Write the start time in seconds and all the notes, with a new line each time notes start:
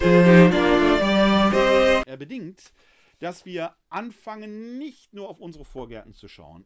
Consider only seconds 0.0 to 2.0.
0.00 F3 F4 G#4 C5
0.24 D#4 G4
0.50 A#3 D4 F4 D5
0.78 A3
1.01 G3 G4 D5
1.52 C4 C5 D#5